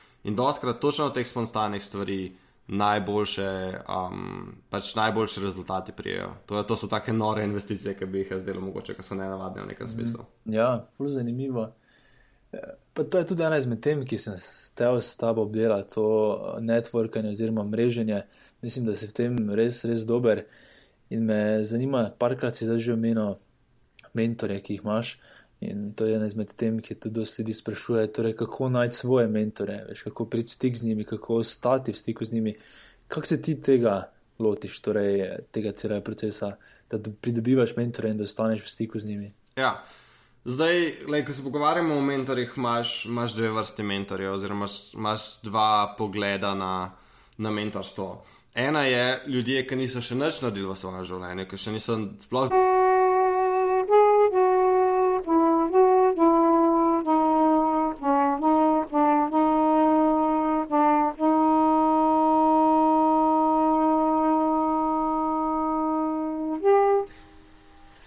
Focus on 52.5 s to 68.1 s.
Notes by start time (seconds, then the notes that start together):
52.50 F#4
53.87 G#4
54.29 F#4
55.24 E4
55.69 F#4
56.13 E4
57.02 D#4
57.99 C#4
58.39 D#4
58.89 D4
59.29 D#4
60.67 D4
61.14 D#4
66.60 G4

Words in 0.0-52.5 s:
In doskrat točno od teh spontanih stvari najboljše, um, pač najboljši rezultati prijejo. To, to so take nore investicije, ki bi jih jaz delal, mogoče, ker so ne navadne v nekem smislu. Ja, zelo zanimivo. Pa to je tudi ena izmed tem, ki sem stel s tabo obdelal, to networkanje oziroma mreženje. Mislim, da si v tem res, res dober. In me zanima, parkrat si zdaj že omenil mentore, ki jih imaš. In to je ena izmed tem, ki tudi dosti ljudi sprašuje, torej, kako najti svoje mentore, veš, kako priti stik z njimi, kako ostati v stiku z njimi. Kako se ti tega lotiš, torej, tega celega procesa, da pridobivaš mentore in da ostaneš v stiku z njimi? Ja. Zdaj, le, ko se pogovarjamo o mentorjih, imaš, imaš dve vrsti mentorjev, oziroma imaš, imaš dva pogleda na, na mentorstvo. Ena je ljudje, ki niso še nič naredili v svojem življenju, ki še niso sploh